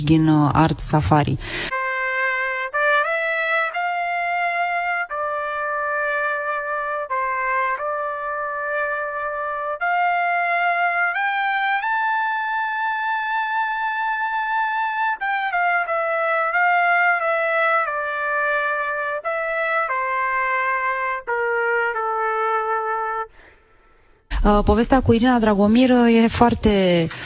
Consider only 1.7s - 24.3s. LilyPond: \new Staff \with { instrumentName = "trumpet" } { \time 4/4 \tempo 4 = 89 c''4. d''8 e''4 f''4~ | f''4 d''2. | c''4 d''2. | f''2 g''4 a''4~ |
a''1 | g''8 f''8 e''4 f''4 e''4 | d''2 e''4 c''4~ | c''4 ais'4 a'2 | }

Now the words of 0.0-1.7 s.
din Art Safari.